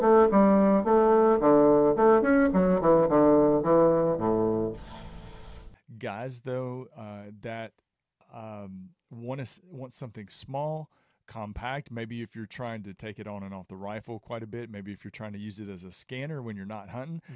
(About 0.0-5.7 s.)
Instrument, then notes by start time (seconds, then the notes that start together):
bassoon
0.00 A3
0.31 G3
0.84 A3
1.40 D3
1.96 A3
2.21 C#4
2.53 F#3
2.80 E3
3.09 D3
3.63 E3
4.17 A2